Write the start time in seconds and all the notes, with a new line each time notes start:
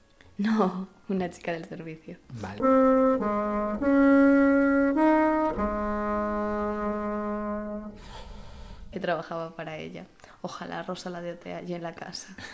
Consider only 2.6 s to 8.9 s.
2.60 C4
3.19 G#3
3.80 C#4
4.94 D#4
5.57 G#3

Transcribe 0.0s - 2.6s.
No, una chica del servicio Vale.